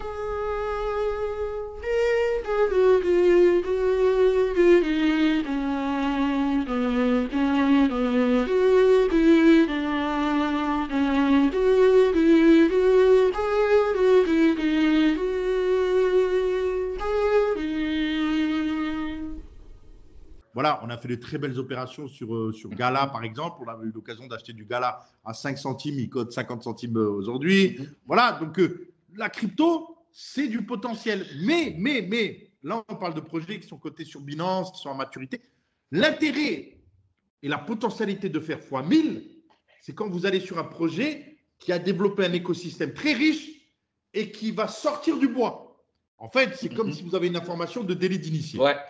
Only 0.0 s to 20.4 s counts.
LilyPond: \new Staff \with { instrumentName = "viola" } { \time 4/4 \tempo 4 = 99 gis'2. ais'4 | gis'8 fis'8 f'4 fis'4. f'8 | dis'4 cis'2 b4 | cis'4 b4 fis'4 e'4 |
d'2 cis'4 fis'4 | e'4 fis'4 gis'4 fis'8 e'8 | dis'4 fis'2. | gis'4 dis'2. | }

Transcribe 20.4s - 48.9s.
Voilà, on a fait de très belles opérations sur, euh, sur Gala, par exemple. On a eu l'occasion d'acheter du Gala à 5 centimes, il code 50 centimes euh, aujourd'hui. Mhm. Voilà, donc euh, la crypto, c'est du potentiel. Mais, mais, mais, là, on parle de projets qui sont cotés sur Binance, qui sont en maturité. L'intérêt et la potentialité de faire x1000, c'est quand vous allez sur un projet qui a développé un écosystème très riche et qui va sortir du bois. En fait, c'est comme mhm. si vous avez une information de délit d'initié.